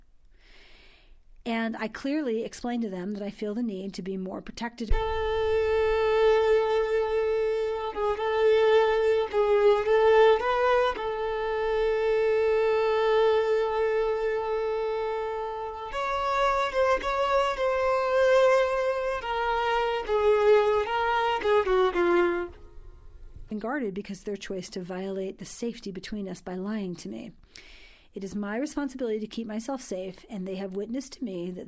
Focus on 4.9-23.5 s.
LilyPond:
\new Staff \with { instrumentName = "violin" } { \time 4/4 \tempo 4 = 109 a'1~ | a'4. gis'8 a'2 | gis'4 a'4 b'4 a'4~ | a'1~ |
a'1 | cis''4. c''8 cis''4 c''4~ | c''2 ais'4. gis'8~ | gis'4 ais'4 gis'8 fis'8 f'4 | }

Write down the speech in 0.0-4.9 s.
And I clearly explain to them that I feel the need to be more protected